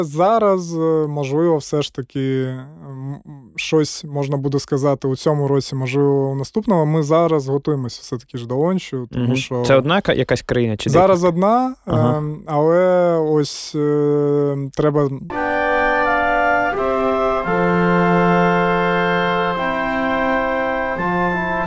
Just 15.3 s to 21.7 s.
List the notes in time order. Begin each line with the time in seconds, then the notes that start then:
15.30 B3 D4 D5 G5
16.04 F5
16.71 C4 G4 C5 E5
17.43 F3 A4 F5
19.56 C4 E4 G5
20.96 F3 F4 A5
21.32 E4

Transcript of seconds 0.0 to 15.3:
зараз, е, можливо, все ж таки щось можна буде сказати у цьому році, можливо, у наступному. Ми зараз готуємося все-таки ж до лончу, тому угу. що це одна якась країна чи зараз декілька? одна. Ем, але ось е, треба